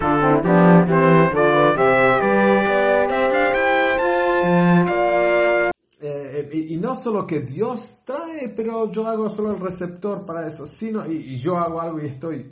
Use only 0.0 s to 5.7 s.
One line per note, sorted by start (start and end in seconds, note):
0.00 0.43 D3
0.00 0.20 D4
0.00 0.23 F4
0.00 0.41 A4
0.20 0.42 C4
0.20 0.46 E4
0.43 0.87 F3
0.43 0.87 B3
0.43 0.85 D4
0.43 0.88 G4
0.85 1.31 E3
0.85 1.32 C4
0.85 1.30 G4
0.85 1.35 C5
1.31 1.75 D3
1.31 1.74 F4
1.31 1.53 A4
1.31 1.77 D5
1.53 1.75 B4
1.74 2.19 C3
1.74 3.95 G4
1.74 2.21 C5
1.74 2.21 E5
2.21 2.65 G3
2.21 2.65 B4
2.21 3.09 D5
2.67 3.09 B3
2.67 3.08 D5
3.08 3.30 C4
3.08 4.84 C5
3.08 3.32 E5
3.30 3.52 D4
3.30 3.54 F5
3.54 3.98 E4
3.54 3.97 G5
3.97 5.72 F4
3.97 4.43 F4
3.97 4.86 A5
4.43 4.87 F3
4.86 5.72 A#3
4.86 5.72 D5
4.86 5.72 F5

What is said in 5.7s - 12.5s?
eh, y, no solo que Dios trae, pero yo hago solo el receptor para eso, sino, y, yo hago algo y estoy.